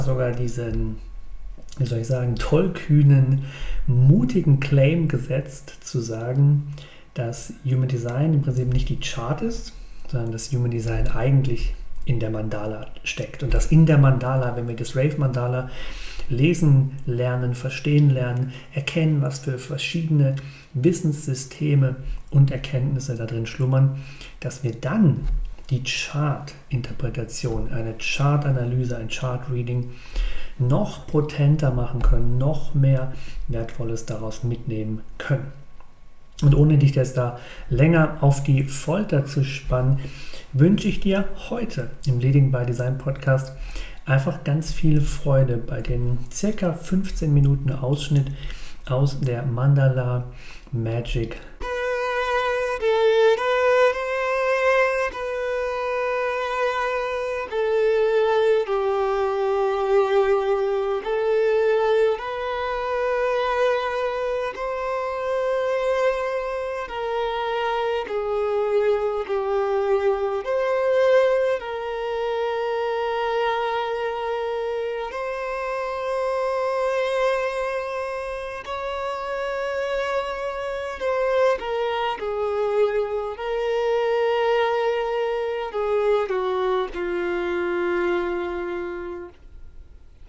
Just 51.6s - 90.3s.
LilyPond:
\new Staff \with { instrumentName = "violin" } { \time 4/4 \tempo 4 = 51 b'4 a'8 b'8 c''4 b'4~ | b'4 a'4 g'2 | a'4 b'2 c''4~ | c''4 ais'4 gis'4 g'4 |
c''4 ais'2. | c''2. cis''4~ | cis''4 c''8 ais'8 gis'4 ais'4~ | ais'4 gis'8 fis'8 f'2 | }